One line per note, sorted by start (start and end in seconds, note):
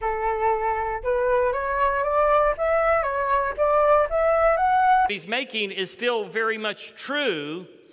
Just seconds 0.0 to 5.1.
0.01 1.02 A4
1.03 1.52 B4
1.52 2.03 C#5
2.03 2.54 D5
2.57 3.02 E5
3.02 3.53 C#5
3.57 4.08 D5
4.10 4.56 E5
4.56 5.07 F#5